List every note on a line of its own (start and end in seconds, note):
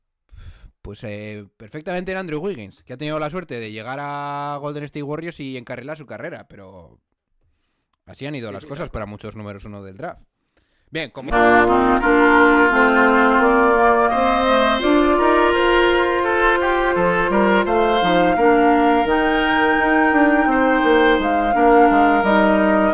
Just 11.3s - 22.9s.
11.30 11.99 A#2
11.30 11.65 A#3
11.30 11.67 D4
11.30 11.99 F4
11.67 12.01 C4
11.67 12.00 D#4
11.99 12.70 A#3
11.99 12.70 D4
11.99 14.10 F4
11.99 12.70 A#4
12.70 13.39 A3
12.70 13.75 C4
12.70 13.42 C5
13.39 14.09 A#3
13.39 14.08 D5
13.75 14.46 A#3
14.08 14.83 C4
14.08 15.16 C5
14.08 14.79 D#5
14.46 14.79 A3
14.79 15.19 D4
14.79 17.97 F4
14.79 15.52 D5
15.17 15.53 D#4
15.17 16.23 A#4
15.53 16.95 F4
15.53 17.65 C5
16.23 16.58 A4
16.60 16.95 G4
16.95 17.29 F3
16.95 17.30 A4
17.29 17.65 G3
17.29 17.65 A#4
17.65 18.01 A3
17.65 18.36 C5
17.65 19.07 F5
18.01 18.36 F3
18.01 18.36 D#4
18.36 19.04 A#3
18.36 19.05 D4
18.36 20.48 A#4
19.04 19.75 D#3
19.04 21.52 D#4
19.04 21.20 G5
19.79 20.12 D#4
20.12 20.45 D4
20.45 20.81 C4
20.45 21.55 C5
20.83 21.18 A#3
21.18 21.54 G#3
21.18 22.24 F5
21.52 21.89 A#3
21.52 22.23 D4
21.52 22.93 A#4
21.90 22.22 G#3
22.22 22.93 G3
22.22 22.93 D#4
22.22 22.93 D#5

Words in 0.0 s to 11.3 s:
Pues eh, perfectamente en Andrew Wiggins, que ha tenido la suerte de llegar a Golden State Warriors y encarrilar su carrera, pero así han ido Sí, las sí, cosas claro. para muchos números uno del draft. Bien, como...